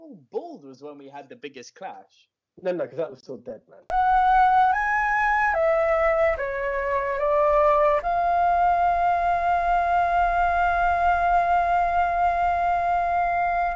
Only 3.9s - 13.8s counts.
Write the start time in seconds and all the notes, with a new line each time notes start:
3.90 F#5
4.72 G#5
5.54 E5
6.37 C#5
7.18 D5
8.02 F5